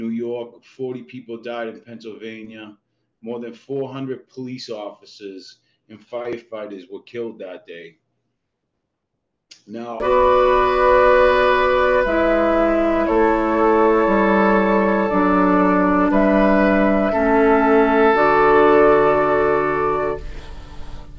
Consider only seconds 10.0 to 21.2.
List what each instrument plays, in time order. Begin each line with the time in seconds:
10.00 bassoon B3, clarinet F#4, oboe B4, flute D5
12.04 bassoon G#3, clarinet E4, flute E5
13.06 bassoon A3, oboe A4, flute C#5
14.07 bassoon G3
15.08 bassoon F#3, clarinet D4, flute D5
16.10 bassoon G3, oboe B4, flute E5
17.12 bassoon A3, clarinet C#4, oboe A4
18.14 bassoon D3, clarinet F#4, flute D5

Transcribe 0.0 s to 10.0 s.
New York, 40 people died in Pennsylvania, more than 400 police officers and firefighters were killed that day. Now,